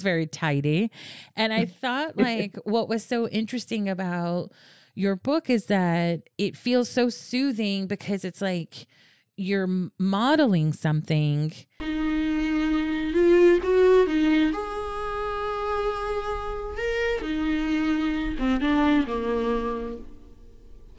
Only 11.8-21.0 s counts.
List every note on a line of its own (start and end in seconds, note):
11.80 13.13 D#4
13.13 13.59 F4
13.63 14.06 F#4
14.06 14.52 D#4
14.53 16.77 G#4
16.77 17.21 A#4
17.21 18.35 D#4
18.38 18.60 C4
18.60 19.06 D4
19.06 19.97 A#3